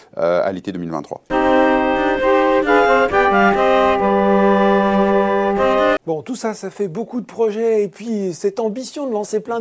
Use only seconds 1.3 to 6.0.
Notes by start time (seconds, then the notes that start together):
1.30 C4 D#4 G4 C5
1.96 D4
2.19 D#4 G4 C5
2.63 D4 G#4 B4 F5
2.85 C4 C5
3.09 B3 G4 D5 G5
3.30 G3 F5
3.54 C4 C5 D#5
3.98 G3 B4 D5
5.56 C4 C5 D#5
5.78 D4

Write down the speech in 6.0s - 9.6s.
Bon, tout ça, ça fait beaucoup de projets et puis cette ambition de lancer plein